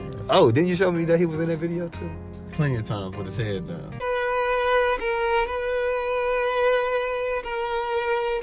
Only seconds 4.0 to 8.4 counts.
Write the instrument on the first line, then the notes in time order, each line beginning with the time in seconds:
violin
4.00 B4
4.99 A#4
5.46 B4
7.43 A#4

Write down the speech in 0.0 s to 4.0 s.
Oh, didn't you show me that he was in that video too? Plenty of times with his head down.